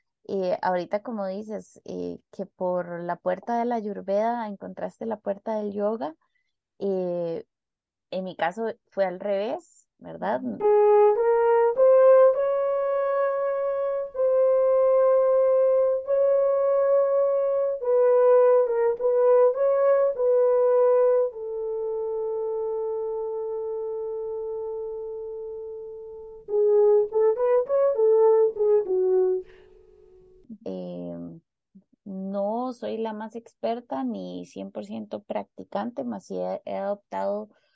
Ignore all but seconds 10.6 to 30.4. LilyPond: \new Staff \with { instrumentName = "horn" } { \time 4/4 \tempo 4 = 102 gis'4 ais'4 c''4 cis''4~ | cis''2 c''2~ | c''4~ c''16 cis''2~ cis''8.~ | cis''16 b'4. ais'8 b'4 cis''8.~ |
cis''16 b'2 a'4.~ a'16~ | a'1~ | a'2. gis'4 | a'8 b'8 cis''8 a'4 gis'8 fis'4 | }